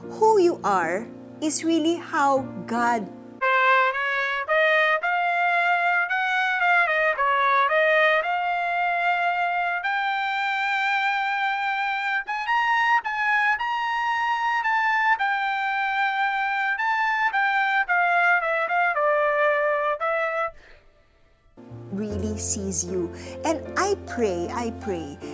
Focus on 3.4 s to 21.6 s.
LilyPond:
\new Staff \with { instrumentName = "trumpet" } { \time 4/4 \tempo 4 = 112 c''4 cis''4 dis''4 f''4~ | f''4 fis''4 f''8 dis''8 cis''4 | dis''4 f''2. | g''1~ |
g''8 gis''8 ais''4 gis''4 ais''4~ | ais''4 a''4 g''2~ | g''4 a''4 g''4 f''4 | e''8 f''8 d''2 e''4 | }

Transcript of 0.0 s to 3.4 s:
who you are is really how God